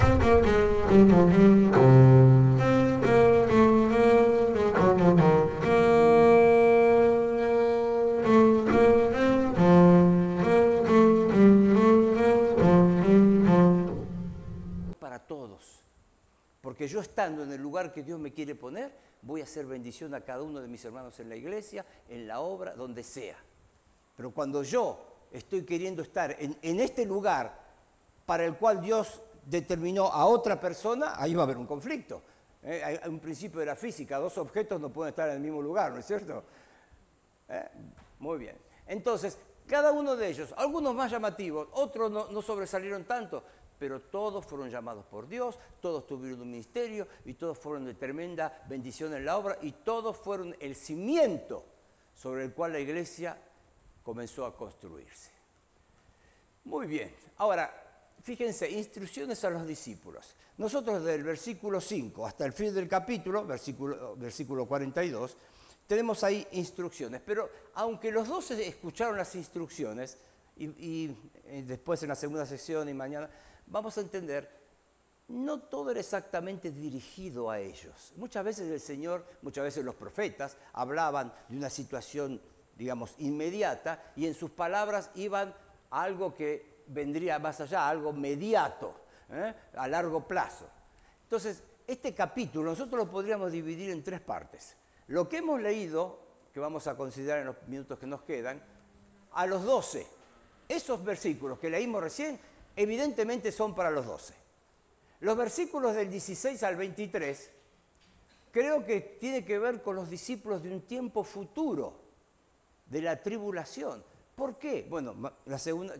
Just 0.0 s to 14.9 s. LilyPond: \new Staff \with { instrumentName = "double bass" } { \time 4/4 \tempo 4 = 138 c'8 ais8 gis4 g8 f8 g4 | c2 c'4 ais4 | a4 ais4. gis8 fis8 f8 | dis4 ais2.~ |
ais2. a4 | ais4 c'4 f2 | ais4 a4 g4 a4 | ais4 f4 g4 f4 | }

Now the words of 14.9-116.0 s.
para todos. Porque yo estando en el lugar que Dios me quiere poner, voy a hacer bendición a cada uno de mis hermanos en la iglesia, en la obra, donde sea. Pero cuando yo estoy queriendo estar en, este lugar para el cual Dios determinó a otra persona, ahí va a haber un conflicto. ¿Eh? Un principio de la física, dos objetos no pueden estar en el mismo lugar, ¿no es cierto? ¿Eh? Muy bien. Entonces, cada uno de ellos, algunos más llamativos, otros no, sobresalieron tanto, pero todos fueron llamados por Dios, todos tuvieron un ministerio y todos fueron de tremenda bendición en la obra y todos fueron el cimiento sobre el cual la iglesia comenzó a construirse. Muy bien, ahora fíjense, instrucciones a los discípulos. Nosotros del versículo 5 hasta el fin del capítulo, versículo, versículo 42, tenemos ahí instrucciones, pero aunque los dos escucharon las instrucciones, y, eh, después en la segunda sección y mañana, vamos a entender, no todo era exactamente dirigido a ellos. Muchas veces el Señor, muchas veces los profetas hablaban de una situación, digamos, inmediata, y en sus palabras iban a algo que vendría más allá, algo mediato, ¿eh? a largo plazo. Entonces, este capítulo nosotros lo podríamos dividir en tres partes. Lo que hemos leído, que vamos a considerar en los minutos que nos quedan, a los 12, esos versículos que leímos recién, evidentemente son para los 12. Los versículos del 16 al 23 creo que tiene que ver con los discípulos de un tiempo futuro, de la tribulación. ¿Por qué? Bueno, la segunda,